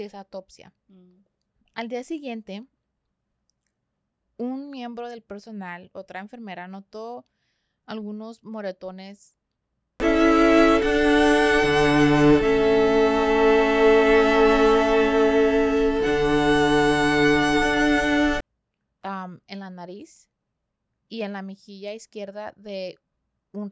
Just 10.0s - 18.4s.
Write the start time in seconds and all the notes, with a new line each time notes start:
10.00 C#4 E4 A4 E5
10.81 D4 F#5
11.62 D3
12.40 A3 C#4 E5
16.02 D3 D4 F#5
17.61 D4